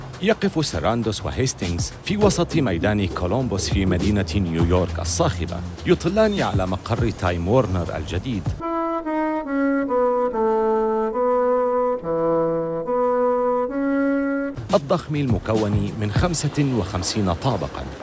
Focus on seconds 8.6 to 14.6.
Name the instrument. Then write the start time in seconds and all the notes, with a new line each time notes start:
bassoon
8.60 E4
9.04 D#4
9.44 C#4
9.87 B3
10.32 A3
11.12 B3
12.02 E3
12.84 B3
13.67 C#4